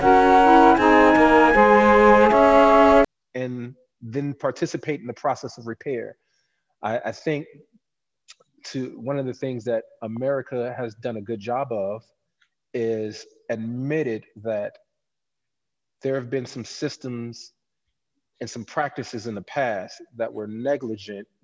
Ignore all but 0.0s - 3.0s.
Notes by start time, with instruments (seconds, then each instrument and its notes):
0.00 cello C#4, saxophone F#4 A#4, flute F#5
0.42 saxophone E4
0.75 cello C4, saxophone D#4 G#4, flute G#5
1.16 cello A#3, saxophone A#4
1.53 cello G#3, saxophone G#4 C5
2.29 cello C#4, saxophone C#5, flute E5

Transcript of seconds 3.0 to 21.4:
and then participate in the process of repair. I, I think to one of the things that America has done a good job of is admitted that there have been some systems and some practices in the past that were negligent,